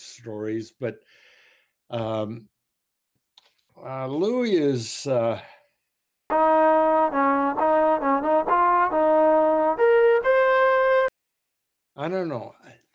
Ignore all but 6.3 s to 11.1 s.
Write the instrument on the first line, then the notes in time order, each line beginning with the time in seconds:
trombone
6.30 D#4
7.11 C#4
7.59 D#4
8.00 C#4
8.22 D#4
8.49 F4
8.91 D#4
9.77 A#4
10.23 C5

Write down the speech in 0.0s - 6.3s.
stories. But um, uh, Louis is uh,